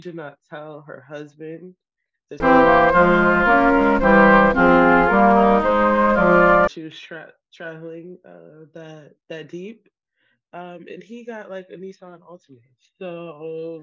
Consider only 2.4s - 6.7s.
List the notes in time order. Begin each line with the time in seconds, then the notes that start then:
2.40 E3 C4 G4 C5
2.64 A#3
2.93 F3 G#3 F4
3.45 A#3 C#4 A#4
3.74 G#3
3.99 E3 G3 G4 C5
4.53 F3 C4 F4 G#4
5.08 G3 A#3 A#4
5.34 D#4
5.62 G#3 C5
6.14 F3 F4 D5